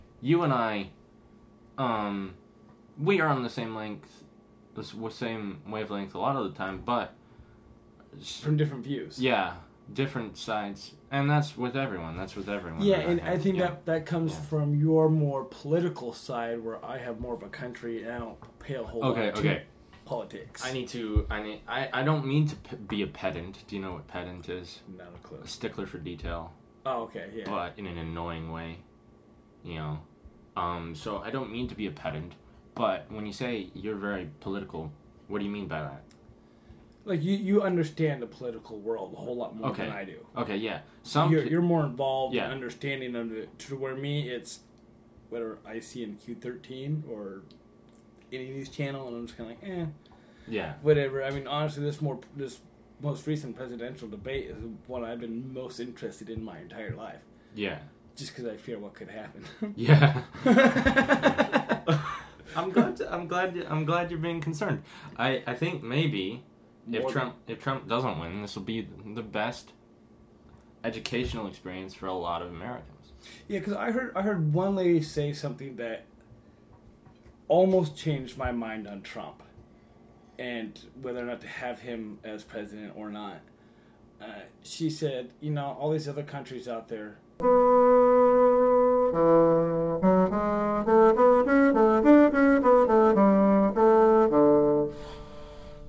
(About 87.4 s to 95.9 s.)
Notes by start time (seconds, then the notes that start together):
87.40 B3
89.12 E3
90.01 F#3
90.30 G#3
90.85 A3
91.15 B3
91.45 C#4
91.73 A3
92.02 D4
92.32 C#4
92.62 B3
92.86 A3
93.14 G3
93.74 A3
94.29 D3